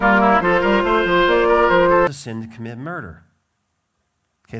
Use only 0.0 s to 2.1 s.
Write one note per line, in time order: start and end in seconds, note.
0.00 0.40 G3
0.00 0.41 A#3
0.00 0.20 F4
0.00 0.40 A#4
0.20 0.41 E4
0.40 0.61 F3
0.40 2.07 F4
0.40 0.61 A4
0.40 1.24 C5
0.61 0.83 G3
0.61 0.82 A#4
0.83 1.04 A3
0.83 1.48 C5
1.04 1.25 F3
1.26 1.68 A#3
1.26 1.69 D5
1.48 1.89 A#4
1.69 2.07 F3
1.69 2.07 C5
1.89 2.07 A4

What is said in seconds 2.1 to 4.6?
a sin to commit murder. Okay,